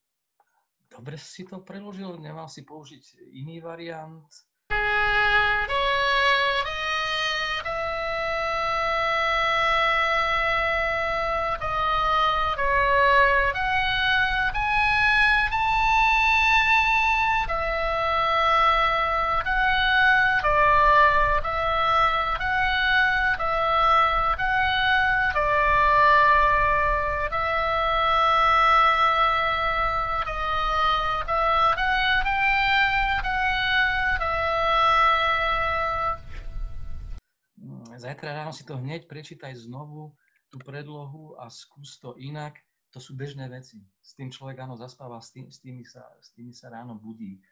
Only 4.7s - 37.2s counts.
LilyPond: \new Staff \with { instrumentName = "oboe" } { \time 4/4 \tempo 4 = 61 gis'4 cis''4 dis''4 e''4~ | e''2. dis''4 | cis''4 fis''4 gis''4 a''4~ | a''4 e''2 fis''4 |
d''4 e''4 fis''4 e''4 | fis''4 d''2 e''4~ | e''2 dis''4 e''8 fis''8 | g''4 fis''4 e''2 | }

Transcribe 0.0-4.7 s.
dobre si to preložil, nemal si použiť iný variant.